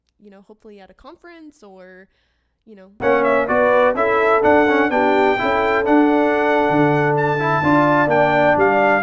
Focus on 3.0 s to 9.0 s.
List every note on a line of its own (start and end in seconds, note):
3.00 3.48 A#3
3.00 3.48 C#4
3.00 3.47 C#5
3.00 3.23 F#5
3.23 3.47 E5
3.47 3.94 B3
3.47 3.95 F#4
3.47 3.96 B4
3.47 3.95 D5
3.94 4.41 C#4
3.94 4.41 E4
3.94 4.90 A4
3.94 4.43 E5
4.41 4.65 D4
4.41 4.90 D4
4.41 4.90 F#5
4.68 4.90 C#4
4.90 5.37 B3
4.90 5.37 D4
4.90 5.39 G4
4.90 5.85 G5
5.37 5.87 C#4
5.37 5.84 E4
5.37 7.63 A4
5.84 7.38 D4
5.84 6.69 D4
5.84 7.15 F#5
6.69 7.62 D3
7.16 8.09 A5
7.39 7.63 E4
7.62 8.06 D4
7.62 8.07 F4
7.62 9.02 D5
8.06 8.54 A#3
8.06 9.02 D4
8.06 8.57 G5
8.56 9.02 G3
8.56 9.02 F5